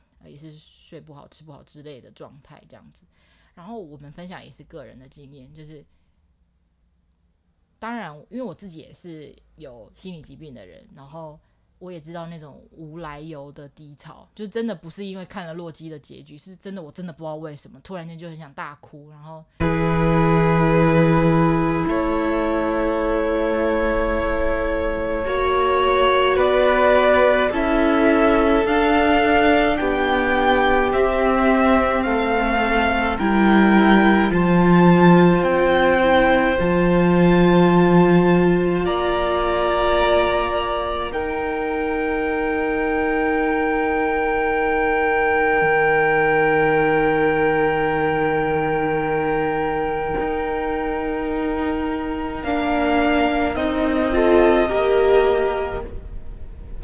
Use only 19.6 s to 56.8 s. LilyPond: <<
  \new Staff \with { instrumentName = "violin" } { \time 4/4 \tempo 4 = 53 b'2 cis''2~ | cis''2 d''4 e''4 | f''4 g''4 e''4 f''4 | g''4 a''4 g''4 a''4~ |
a''4 ais''2 g''4~ | g''1~ | g''1~ | g''4 f''4 dis''2 | }
  \new Staff \with { instrumentName = "violin" } { \time 4/4 gis'2 a'2~ | a'4 cis''4 b'4 a'4~ | a'4 g'2 a'4 | ais'4 c''2.~ |
c''4 d''2 ais'4~ | ais'1~ | ais'1~ | ais'2~ ais'8 a'8 ais'4 | }
  \new Staff \with { instrumentName = "viola" } { \time 4/4 e'1~ | e'4 fis'2 e'4 | d'2 c'2 | e'4 f'4. e'8 f'4~ |
f'2. dis'4~ | dis'1~ | dis'1~ | dis'4 d'4 dis'8 f'8 g'4 | }
  \new Staff \with { instrumentName = "cello" } { \time 4/4 e2 a2~ | a4 ais4 b4 cis'4 | d'4 b4 c'4 a4 | g4 f4 c'4 f4~ |
f4 ais2 dis'4~ | dis'2. dis4~ | dis2. dis'4~ | dis'4 ais4 c'4 ais4 | }
>>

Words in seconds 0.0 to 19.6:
也是睡不好、吃不好之类的状态这样子。然后我们分享也是个人的经验，就是，当然因为我自己也是有心理疾病的人，然后我也知道那种无来由的低潮，就真的不是因为看了洛基的结局，是真的我真的不知道为什么突然间就很想大哭，然后。